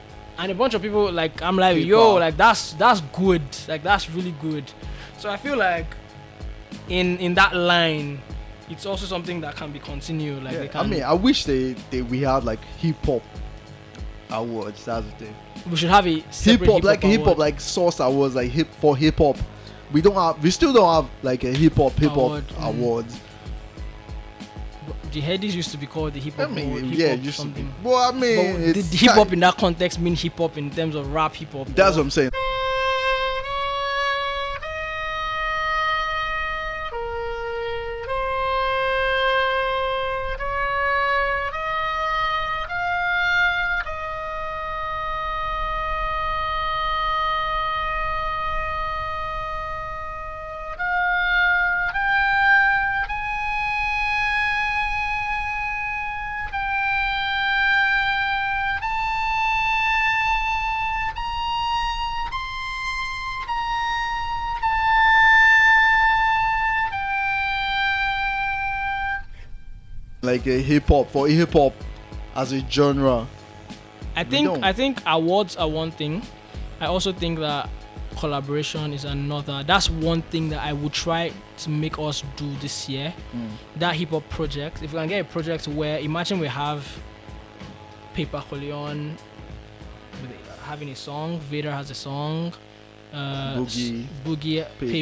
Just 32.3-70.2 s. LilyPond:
\new Staff \with { instrumentName = "oboe" } { \time 4/4 \tempo 4 = 52 c''4 cis''4 dis''2 | ais'4 c''2 cis''4 | dis''4 f''4 dis''2~ | dis''1 |
f''4 g''4 gis''2~ | gis''4 g''2 a''4~ | a''4 ais''4 c'''4 ais''4 | a''2 g''2 | }